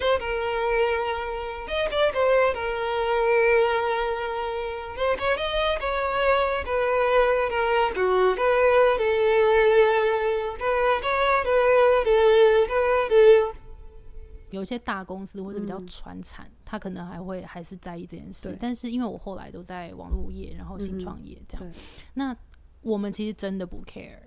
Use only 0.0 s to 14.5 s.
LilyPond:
\new Staff \with { instrumentName = "violin" } { \time 4/4 \tempo 4 = 142 c''8 ais'2.~ ais'8 | dis''8 d''8 c''4 ais'2~ | ais'2.~ ais'8. c''16~ | c''16 cis''8 dis''4 cis''2 b'16~ |
b'4.~ b'16 ais'4 fis'4 b'16~ | b'4~ b'16 a'2~ a'8.~ | a'4 b'4 cis''4 b'4~ | b'8 a'4. b'4 a'4 | }